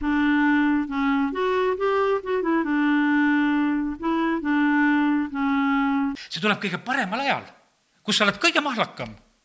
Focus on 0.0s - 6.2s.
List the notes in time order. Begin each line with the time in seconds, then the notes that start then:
0.01 D4
0.88 C#4
1.32 F#4
1.77 G4
2.23 F#4
2.42 E4
2.64 D4
3.99 E4
4.41 D4
5.30 C#4